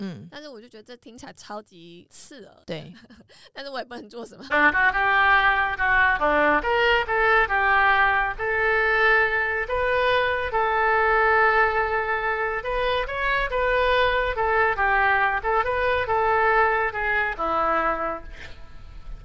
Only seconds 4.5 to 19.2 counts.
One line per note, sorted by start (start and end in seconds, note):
4.50 4.71 D4
4.72 4.92 F#4
4.92 5.77 G4
5.77 6.19 F#4
6.19 6.62 D4
6.62 7.05 A#4
7.07 7.48 A4
7.48 8.34 G4
8.38 9.67 A4
9.68 10.52 B4
10.52 12.63 A4
12.63 13.06 B4
13.07 13.49 C#5
13.50 14.36 B4
14.36 14.76 A4
14.76 15.40 G4
15.43 15.64 A4
15.64 16.07 B4
16.07 16.92 A4
16.92 17.35 G#4
17.37 18.23 E4